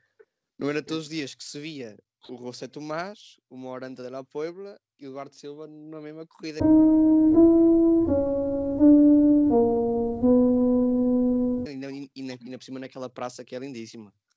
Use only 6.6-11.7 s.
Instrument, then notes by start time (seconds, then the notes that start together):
tuba
6.60 D#4
7.34 E4
8.07 C#4
8.78 D4
9.49 A#3
10.21 B3